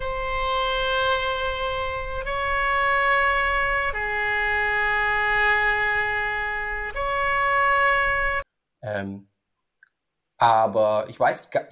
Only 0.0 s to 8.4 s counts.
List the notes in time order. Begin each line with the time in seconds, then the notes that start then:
0.00 C5
2.25 C#5
3.93 G#4
6.94 C#5